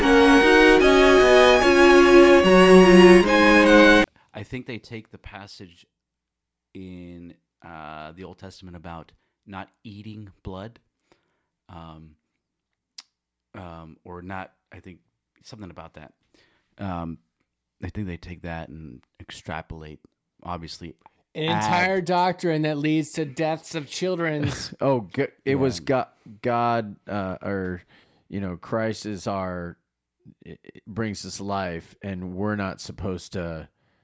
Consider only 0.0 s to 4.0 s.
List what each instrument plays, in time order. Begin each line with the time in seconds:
0.00 cello A#3, viola C#4, violin A#4 F#5
0.41 cello D#4, viola F#4
0.79 cello C#4, violin D#5 G#5
1.20 cello B3
1.60 cello C#4, viola F4, violin C#5
2.43 cello F#3, viola F#4, violin A#5
2.83 viola F4
3.20 cello G#3, viola D#4, violin C5
3.28 violin G#5
3.65 violin F#5